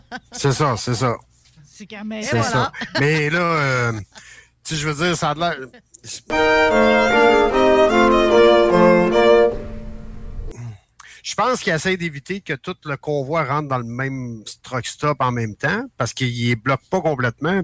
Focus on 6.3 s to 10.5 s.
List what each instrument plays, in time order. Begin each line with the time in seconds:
6.30 trombone D#4, double bass D#4, clarinet A#4, violin G5
6.70 double bass A3, clarinet C5, violin F5
7.10 double bass A#3, trombone D4, clarinet A#4
7.29 clarinet G#4
7.48 double bass C4, trombone D#4, clarinet G4, violin D#5
7.88 double bass A3, trombone C4, clarinet F4, violin F5
8.11 violin D#5
8.28 trombone A#3, double bass A#3, violin D5
8.70 trombone F3, double bass A3, violin C5
9.10 double bass A#3, trombone A#3, violin D5